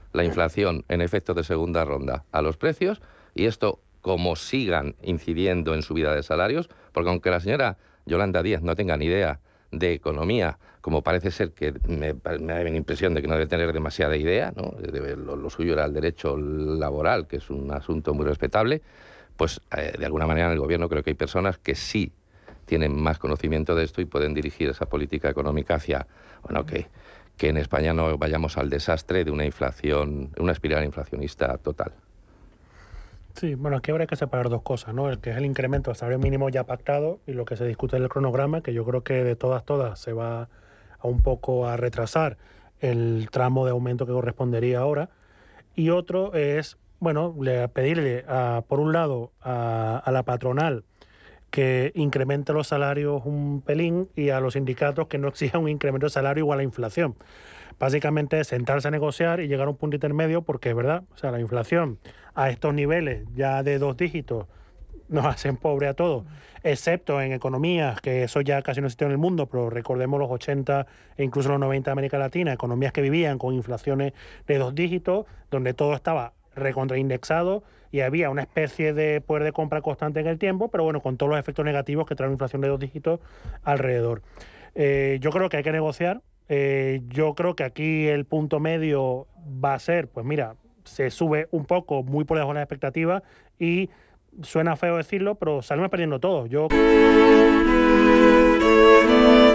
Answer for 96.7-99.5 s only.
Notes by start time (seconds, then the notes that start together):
96.70 A3 C#4 E4 A4
97.64 G#3 B3 B4
98.59 A3 C#5
99.05 B3 D5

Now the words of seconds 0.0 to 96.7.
la inflación en efecto de segunda ronda a los precios y esto como sigan incidiendo en subida de salarios, porque aunque la señora Yolanda Díaz no tenga ni idea de economía, como parece ser que me, da la impresión de que no debe tener demasiada idea, ¿no? lo, suyo era el derecho laboral, que es un asunto muy respetable, pues eh, de alguna manera en el gobierno creo que hay personas que sí tienen más conocimiento de esto y pueden dirigir esa política económica hacia, bueno, que, que en España no vayamos al desastre de una inflación, una espiral inflacionista total. Sí, bueno, aquí habrá que separar dos cosas, ¿no? El que es el incremento del salario mínimo ya pactado y lo que se discute en el cronograma, que yo creo que de todas, todas se va a un poco a retrasar el tramo de aumento que correspondería ahora. Y otro es, bueno, pedirle, a, por un lado, a, a la patronal que incremente los salarios un pelín y a los sindicatos que no exijan un incremento de salario igual a la inflación básicamente sentarse a negociar y llegar a un punto intermedio porque es verdad, o sea, la inflación a estos niveles ya de dos dígitos nos hacen pobre a todos, excepto en economías, que eso ya casi no existe en el mundo, pero recordemos los 80 e incluso los 90 de América Latina, economías que vivían con inflaciones de dos dígitos, donde todo estaba recontraindexado y había una especie de poder de compra constante en el tiempo, pero bueno, con todos los efectos negativos que trae una inflación de dos dígitos alrededor. Eh, yo creo que hay que negociar, eh, yo creo que aquí el punto medio va a ser, pues mira, se sube un poco, muy por debajo de las expectativas y suena feo decirlo, pero salimos perdiendo todo. Yo